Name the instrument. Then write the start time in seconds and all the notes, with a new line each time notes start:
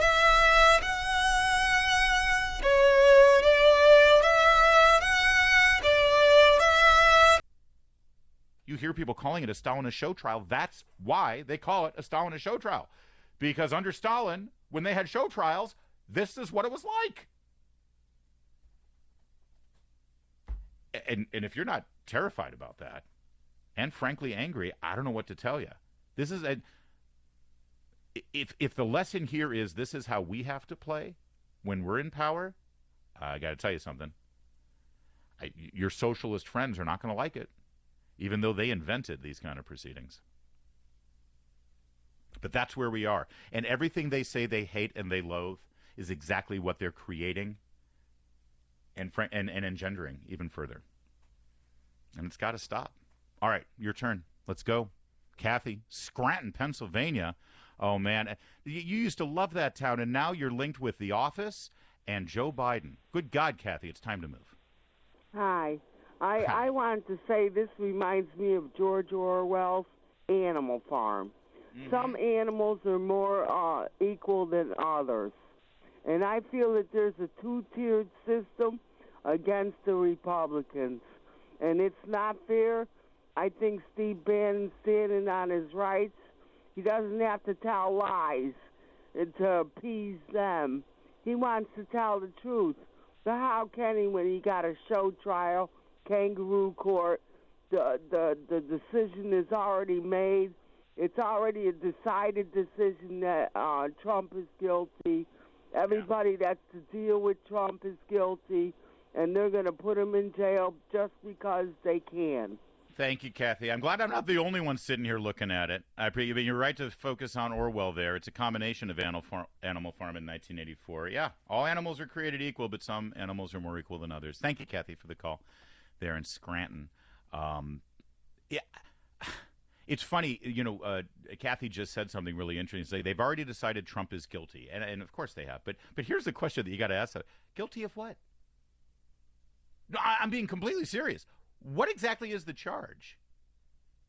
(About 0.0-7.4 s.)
violin
0.00 E5
0.81 F#5
2.63 C#5
3.42 D5
4.22 E5
5.00 F#5
5.83 D5
6.59 E5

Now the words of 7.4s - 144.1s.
You hear people calling it a Stalinist show trial. That's why they call it a Stalinist show trial. Because under Stalin, when they had show trials, this is what it was like. And, and if you're not terrified about that, and frankly angry, I don't know what to tell you. This is a if if the lesson here is this is how we have to play when we're in power, I got to tell you something. I, your socialist friends are not going to like it even though they invented these kind of proceedings. But that's where we are. And everything they say they hate and they loathe is exactly what they're creating and, fr- and, and engendering even further. And it's got to stop. All right, your turn. Let's go. Kathy, Scranton, Pennsylvania. Oh, man. Uh, you used to love that town, and now you're linked with The Office and Joe Biden. Good God, Kathy, it's time to move. Hi. I I wanted to say this reminds me of George Orwell's Animal Farm. Mm-hmm. Some animals are more uh, equal than others, And I feel that there's a two tiered system against the Republicans. And it's not fair. I think Steve Bannon's standing on his rights. He doesn't have to tell lies to appease them. He wants to tell the truth. So how can he when he got a show trial, kangaroo court? The the the decision is already made. It's already a decided decision that uh, Trump is guilty. Everybody that's to deal with Trump is guilty, and they're going to put him in jail just because they can. Thank you, Kathy. I'm glad I'm not the only one sitting here looking at it. I pre- you're right to focus on Orwell there. It's a combination of Animal Farm, Animal Farm in 1984. Yeah, all animals are created equal, but some animals are more equal than others. Thank you, Kathy, for the call there in Scranton. Um, yeah. It's funny, you know. Uh, Kathy just said something really interesting. They've already decided Trump is guilty, and, and of course they have. But but here's the question that you got to ask: Guilty of what? No, I, I'm being completely serious. What exactly is the charge?